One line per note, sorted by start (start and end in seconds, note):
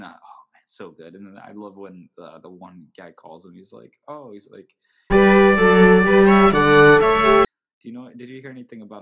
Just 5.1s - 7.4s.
5.10 5.57 G3
5.10 5.56 G4
5.10 5.56 B4
5.10 6.28 D5
5.56 6.06 F#3
5.56 6.04 A4
5.56 6.03 A4
6.03 6.52 G3
6.03 6.51 G4
6.03 6.26 B4
6.26 6.50 C#5
6.26 6.53 E5
6.52 6.99 D3
6.52 7.24 A4
6.52 6.99 D5
6.52 7.00 F#5
7.00 7.45 A3
7.00 7.45 C#5
7.00 7.45 E5
7.24 7.45 G4